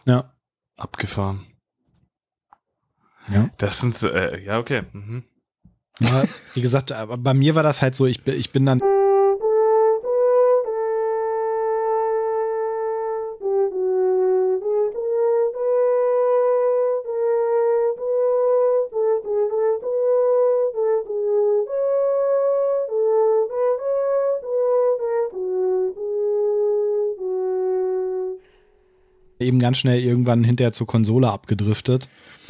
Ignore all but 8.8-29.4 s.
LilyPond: \new Staff \with { instrumentName = "horn" } { \time 4/4 \tempo 4 = 98 g'4 a'4 b'4 a'4~ | a'2.~ a'8 g'8 | fis'4. gis'8 ais'4 b'4~ | b'4. ais'4. b'4~ |
b'8 a'8 gis'8 a'8 b'4. a'8 | gis'4 cis''2 a'4 | b'8 cis''4 b'4 ais'8 fis'4 | gis'2 fis'2 | }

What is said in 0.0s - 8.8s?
Ja. Abgefahren. Ja. Das sind, äh, ja, okay. Mhm. Aber wie gesagt, aber bei mir war das halt so, ich, bin- ich bin dann